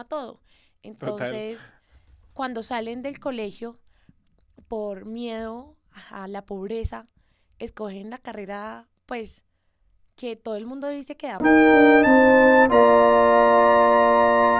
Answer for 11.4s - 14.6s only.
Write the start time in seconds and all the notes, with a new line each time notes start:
11.40 D#4 A#4 G5
11.73 D4
12.03 C4 C5 A5
12.69 A#3 F4 D5 A#5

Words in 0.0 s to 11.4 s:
a todo. Entonces, cuando salen del colegio por miedo a la pobreza, escogen la carrera, pues, que todo el mundo dice que da